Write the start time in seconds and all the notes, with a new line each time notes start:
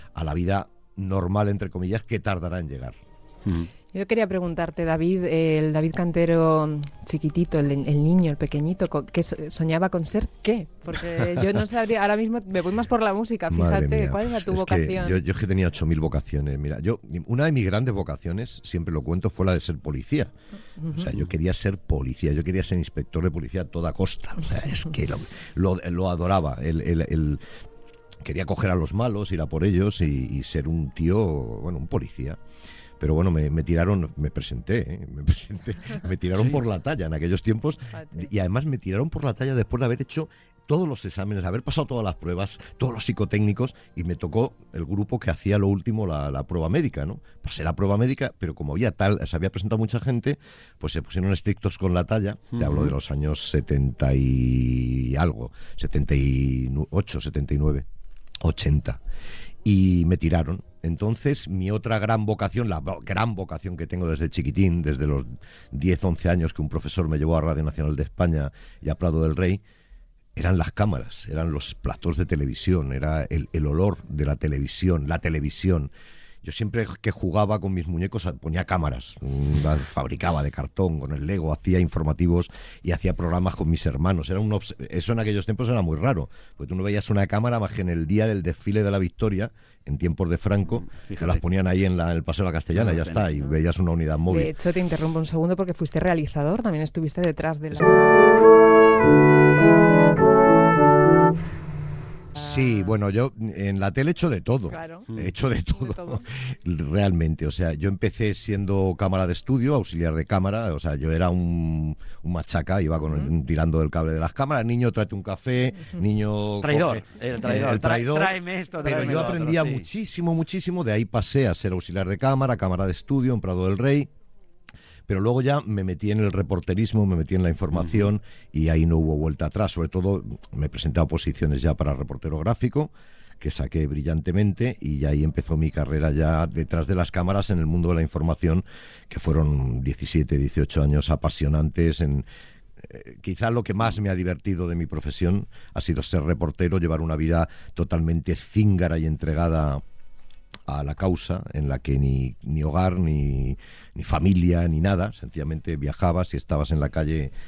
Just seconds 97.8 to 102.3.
97.80 F#3 A3 F#4 D5
98.11 G#3
98.36 A3 E4 C#5
98.99 D3 F#4 B4
99.56 E3 G#3 E4
99.87 D4
100.14 F#3 A3 C#4 A4
100.45 E3
100.75 D3 D4 F#4
101.03 E3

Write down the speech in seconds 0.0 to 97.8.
a la vida normal, entre comillas, que tardará en llegar. Mm. Yo quería preguntarte, David, el David Cantero chiquitito, el, niño, el pequeñito, que soñaba con ser qué? Porque yo no sabría, ahora mismo me voy más por la música, fíjate, ¿cuál es tu vocación? yo, yo que tenía 8.000 vocaciones, mira, yo, una de mis grandes vocaciones, siempre lo cuento, fue la de ser policía. O sea, yo quería ser policía, yo quería ser inspector de policía a toda costa. O sea, es que lo, lo, adoraba. El, el, quería coger a los malos, ir a por ellos y ser un tío, bueno, un policía. Pero bueno, me, tiraron, me presenté, ¿eh? me presenté, me tiraron por la talla en aquellos tiempos. Y además me tiraron por la talla después de haber hecho todos los exámenes, haber pasado todas las pruebas, todos los psicotécnicos y me tocó el grupo que hacía lo último, la, prueba médica, ¿no? Pasé la prueba médica, pero como había tal, se había presentado mucha gente, pues se pusieron estrictos con la talla, te hablo de los años 70 y algo, 78, 79, 80 y me tiraron. Entonces, mi otra gran vocación, la gran vocación que tengo desde chiquitín, desde los 10, 11 años que un profesor me llevó a Radio Nacional de España y a Prado del Rey, eran las cámaras, eran los platos de televisión, era el, el olor de la televisión, la televisión. Yo siempre que jugaba con mis muñecos ponía cámaras, mm, las fabricaba de cartón con el Lego, hacía informativos y hacía programas con mis hermanos. Era un eso en aquellos tiempos era muy raro, porque tú no veías una cámara más que en el día del desfile de la Victoria, en tiempos de Franco, que Fíjate. las ponían ahí en, la- en el Paseo de la Castellana, ya está, y ¿no? veías una unidad móvil. De hecho, te interrumpo un segundo porque fuiste realizador, también estuviste detrás de la...